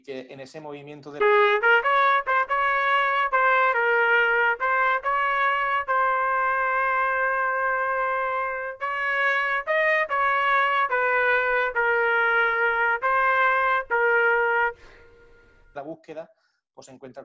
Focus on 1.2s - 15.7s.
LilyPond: \new Staff \with { instrumentName = "trumpet" } { \time 4/4 \tempo 4 = 142 gis'4 ais'8 cis''4 c''8 cis''4~ | cis''4 c''4 ais'2 | c''4 cis''2 c''4~ | c''1~ |
c''2 cis''2 | dis''4 cis''2 b'4~ | b'4 ais'2. | c''2 ais'2 | }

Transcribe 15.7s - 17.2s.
la búsqueda pues se encuentra